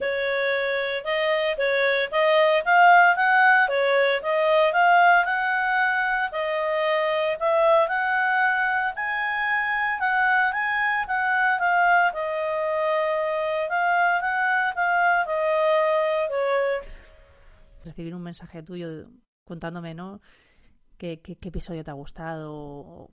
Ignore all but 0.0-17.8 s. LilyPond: \new Staff \with { instrumentName = "clarinet" } { \time 4/4 \tempo 4 = 114 cis''2 dis''4 cis''4 | dis''4 f''4 fis''4 cis''4 | dis''4 f''4 fis''2 | dis''2 e''4 fis''4~ |
fis''4 gis''2 fis''4 | gis''4 fis''4 f''4 dis''4~ | dis''2 f''4 fis''4 | f''4 dis''2 cis''4 | }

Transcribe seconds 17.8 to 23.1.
recibir un mensaje tuyo contándome, ¿no? Qué, episodio te ha gustado,